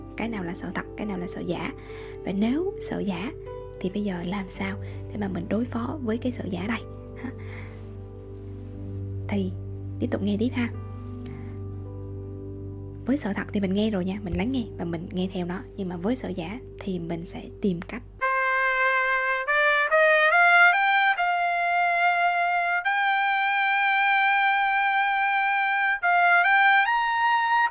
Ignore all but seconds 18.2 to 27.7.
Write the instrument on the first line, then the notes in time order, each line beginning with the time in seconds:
trumpet
18.21 C5
19.46 D5
19.90 D#5
20.31 F5
20.72 G5
21.17 F5
22.84 G5
26.01 F5
26.44 G5
26.85 A#5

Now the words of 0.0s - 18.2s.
cái nào là sợ thật, cái nào là sợ giả. Và nếu sợ giả thì bây giờ làm sao để mà mình đối phó với cái sợ giả đây? Thì, tiếp tục nghe tiếp ha. Với sợ thật thì mình nghe rồi nha, mình lắng nghe và mình nghe theo nó. Nhưng mà với sợ giả thì mình sẽ tìm cách